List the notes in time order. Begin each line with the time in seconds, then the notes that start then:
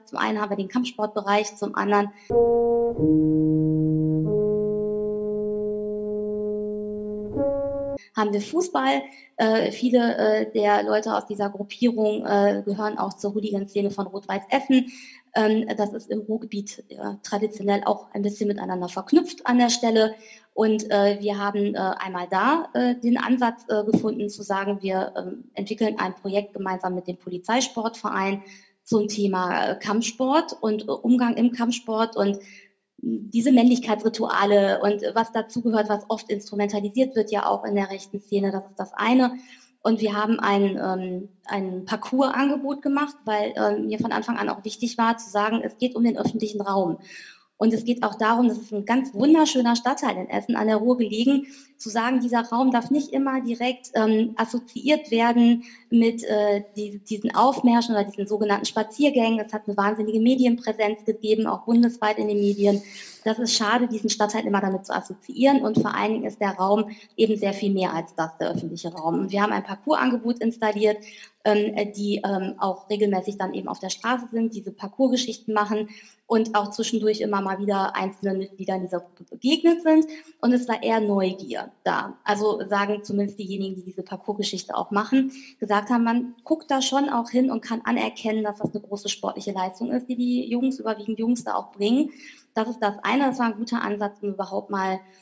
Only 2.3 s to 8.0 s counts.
2.30 A#3
2.98 D#3
4.24 G#3
7.35 C#4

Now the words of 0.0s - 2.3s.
Zum einen haben wir den Kampfsportbereich, zum anderen